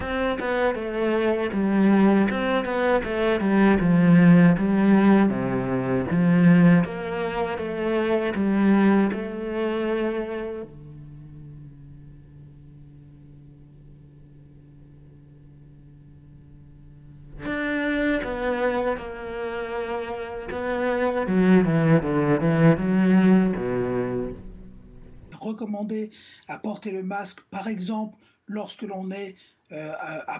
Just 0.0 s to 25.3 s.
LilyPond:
\new Staff \with { instrumentName = "cello" } { \time 4/4 \tempo 4 = 79 c'8 b8 a4 g4 c'8 b8 | a8 g8 f4 g4 c4 | f4 ais4 a4 g4 | a2 d2~ |
d1~ | d2. d'4 | b4 ais2 b4 | fis8 e8 d8 e8 fis4 b,4 | }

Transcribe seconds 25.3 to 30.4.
recommander à porter le masque, par exemple, lorsque l'on est euh, à,